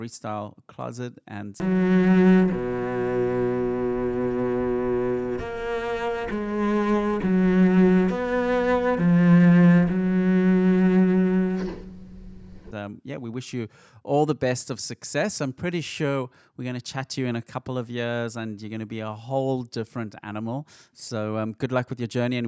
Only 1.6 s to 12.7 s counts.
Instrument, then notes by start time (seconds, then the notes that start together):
cello
1.60 F#3
2.51 B2
5.39 A#3
6.30 G#3
7.23 F#3
8.09 B3
8.98 F3
9.88 F#3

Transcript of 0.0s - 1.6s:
Restyle Closet, and